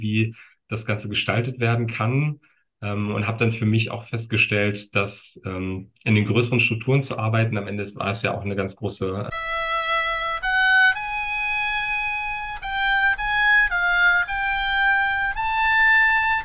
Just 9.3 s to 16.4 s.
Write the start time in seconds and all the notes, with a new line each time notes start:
9.30 E5
10.42 F#5
10.94 G#5
12.62 G5
13.18 G#5
13.70 F5
14.27 G5
15.35 A5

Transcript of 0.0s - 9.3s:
wie das Ganze gestaltet werden kann. Ähm, und habe dann für mich auch festgestellt, dass ähm, in den größeren Strukturen zu arbeiten, am Ende war es ja auch eine ganz große,